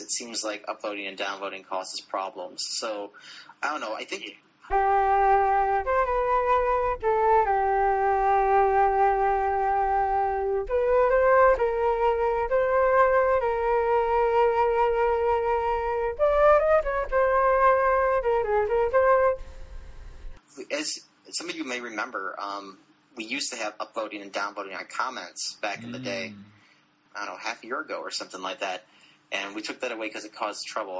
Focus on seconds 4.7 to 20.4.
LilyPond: \new Staff \with { instrumentName = "flute" } { \time 4/4 \tempo 4 = 131 g'2~ g'8 c''8 b'4~ | b'4 a'4 g'2~ | g'1~ | g'4 b'4 c''4 ais'4~ |
ais'4 c''2 ais'4~ | ais'1~ | ais'4 d''4 dis''8 cis''8 c''4~ | c''4. ais'8 gis'8 ais'8 c''4 | }